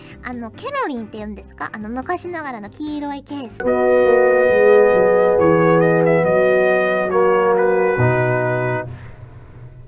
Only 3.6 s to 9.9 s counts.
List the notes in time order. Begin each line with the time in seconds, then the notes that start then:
3.60 B3 F#4 D#5
4.04 A#3
4.48 G#3 G#4
4.93 F#3
5.38 E3 C#5
5.80 D#5
6.05 E5
6.23 F#3 F#4 D#5
7.10 A#3 C#5
7.57 B4
7.97 B2 D#4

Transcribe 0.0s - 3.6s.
あの、ケロリンって言うんですか？あの昔ながらの黄色いケース。